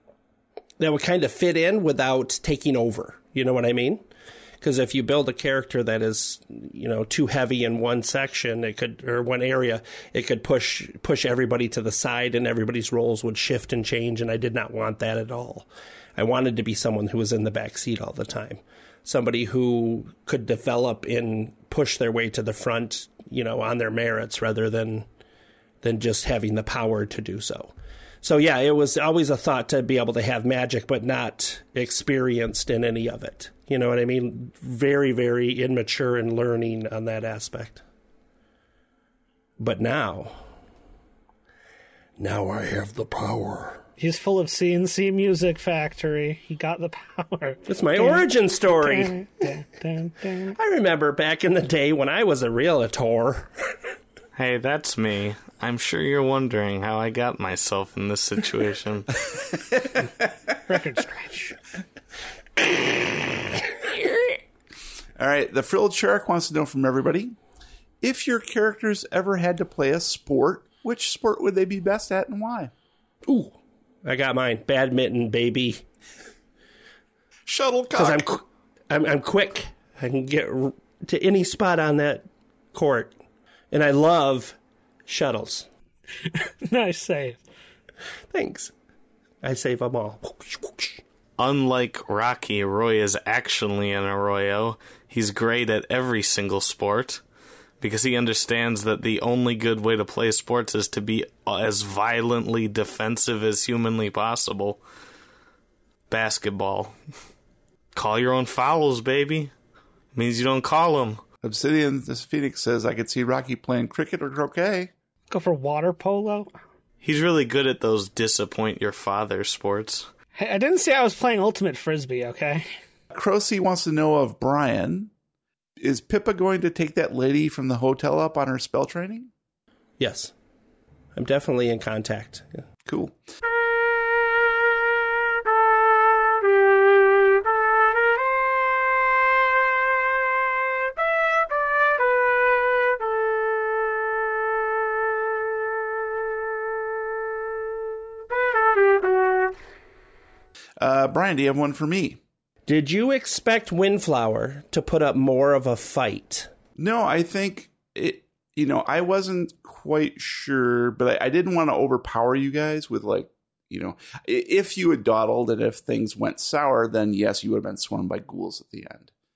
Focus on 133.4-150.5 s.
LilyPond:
\new Staff \with { instrumentName = "trumpet" } { \time 4/4 \tempo 4 = 119 ais'1 | a'2 g'2 | a'4 ais'8 c''2~ c''8~ | c''2. e''4 |
d''4 b'2 a'4~ | a'1~ | a'1~ | a'4. b'8 a'8 g'8 fis'4 | }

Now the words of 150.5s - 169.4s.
Uh, Brian, do you have one for me? Did you expect Windflower to put up more of a fight? No, I think it. You know, I wasn't quite sure, but I, I didn't want to overpower you guys with like, you know, if you had dawdled and if things went sour, then yes, you would have been swarmed by ghouls at the end